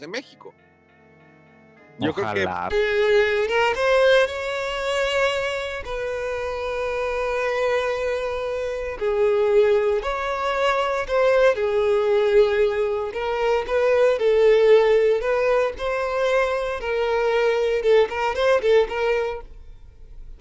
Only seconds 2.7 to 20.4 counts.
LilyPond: \new Staff \with { instrumentName = "violin" } { \time 4/4 \tempo 4 = 115 gis'4. ais'8 c''4 cis''4~ | cis''2 b'2~ | b'1 | gis'2 cis''2 |
c''4 gis'2. | ais'4 b'4 a'2 | b'4 c''2 ais'4~ | ais'4 a'8 ais'8 c''8 a'8 ais'4 | }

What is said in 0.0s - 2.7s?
de México. Yo Ojalá,